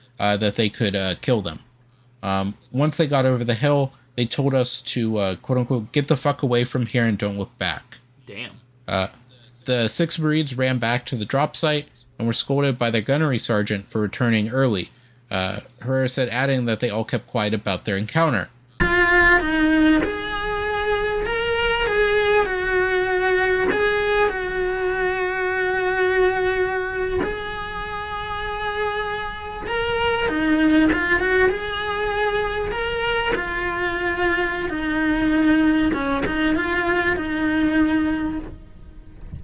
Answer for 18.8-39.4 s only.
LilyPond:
\new Staff \with { instrumentName = "cello" } { \time 4/4 \tempo 4 = 98 f'4 dis'4 gis'2 | ais'4 gis'4 fis'2 | gis'4 fis'2.~ | fis'4.~ fis'16 gis'2~ gis'16~ |
gis'4.~ gis'16 ais'4 dis'4 f'16~ | f'16 fis'8 gis'2 ais'4 f'16~ | f'2 dis'2 | cis'8 dis'8 f'4 dis'2 | }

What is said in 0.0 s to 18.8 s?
uh, that they could uh, kill them. Um, once they got over the hill, they told us to uh, quote unquote get the fuck away from here and don't look back. Damn. The six Marines ran back to the drop site and were scolded by their gunnery sergeant for returning early. Uh, Herrera said, adding that they all kept quiet about their encounter.